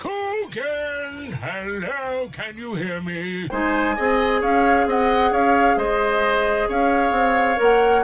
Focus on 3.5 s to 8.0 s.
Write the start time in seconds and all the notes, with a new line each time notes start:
3.50 G#3 D#4 C5 G#5
3.95 C4 G#4 D#5
4.40 C#4 C#5 F5
4.86 C4 D#5 F#5
5.31 C#4 C#5 F5
5.76 G#3 C5 D#5
6.68 C#4 C#5 F5
7.11 C4
7.56 A#3 A#4 F#5